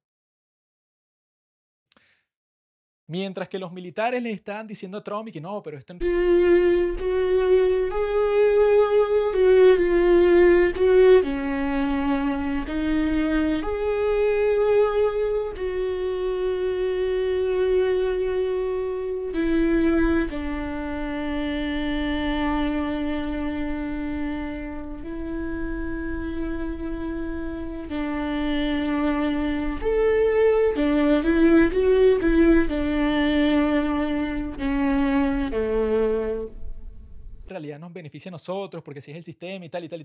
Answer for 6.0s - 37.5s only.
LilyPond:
\new Staff \with { instrumentName = "viola" } { \time 4/4 \tempo 4 = 63 f'4 fis'4 gis'4. fis'8 | f'4 fis'8 cis'4. dis'4 | gis'2 fis'2~ | fis'2 e'4 d'4~ |
d'1 | e'2. d'4~ | d'4 a'4 d'8 e'8 fis'8 e'8 | d'2 cis'4 a4 | }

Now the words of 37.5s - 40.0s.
realidad nos beneficia a nosotros porque si es el sistema y tal y tal y